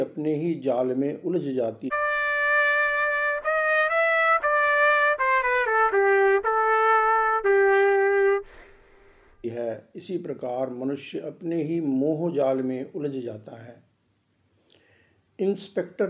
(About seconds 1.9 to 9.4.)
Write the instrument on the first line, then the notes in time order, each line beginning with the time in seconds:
trumpet
1.90 D5
3.44 D#5
3.89 E5
4.42 D5
5.19 C5
5.42 B4
5.66 A4
5.92 G4
6.44 A4
7.44 G4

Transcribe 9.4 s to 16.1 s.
है, इसी प्रकार मनुष्य अपने ही मोह जाल में उलझ जाता है। इंस्पेक्टर